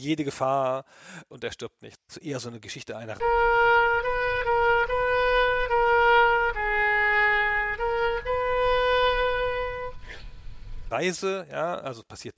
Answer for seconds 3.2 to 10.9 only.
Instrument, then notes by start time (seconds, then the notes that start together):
oboe
3.20 A#4
4.03 B4
4.44 A#4
4.88 B4
5.69 A#4
6.54 G#4
7.78 A#4
8.25 B4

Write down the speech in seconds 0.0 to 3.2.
jede Gefahr und er stirbt nicht. Das ist eher so eine Geschichte einer